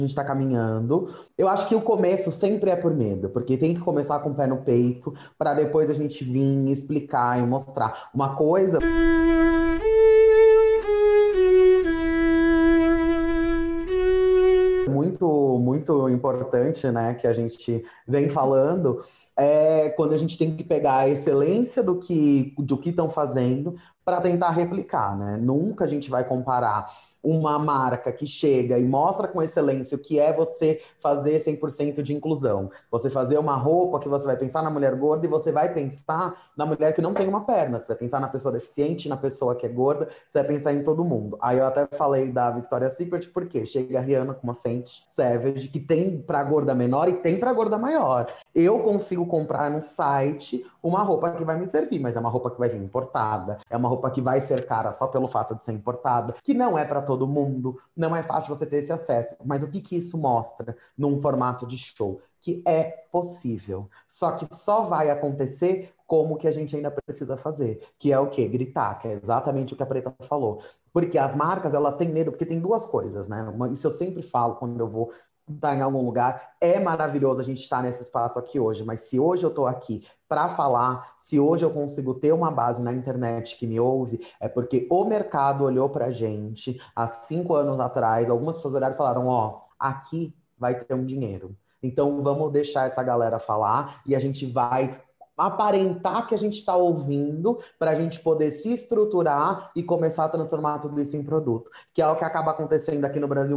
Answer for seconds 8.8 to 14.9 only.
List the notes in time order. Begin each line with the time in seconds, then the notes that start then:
8.80 E4
9.80 A4
10.83 G#4
11.33 F#4
11.84 E4
13.87 F#4